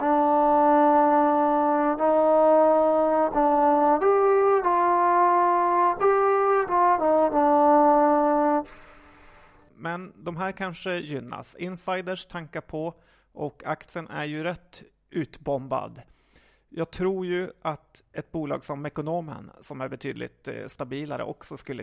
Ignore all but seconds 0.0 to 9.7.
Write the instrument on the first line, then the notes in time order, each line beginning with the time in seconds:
trombone
0.00 D4
1.98 D#4
3.34 D4
4.01 G4
4.63 F4
6.00 G4
6.67 F4
6.99 D#4
7.31 D4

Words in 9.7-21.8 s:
Men de här kanske gynnas. Insiders tankar på och aktien är ju rätt utbombad. Jag tror ju att ett bolag som Mekonomen, som är betydligt eh, stabilare, också skulle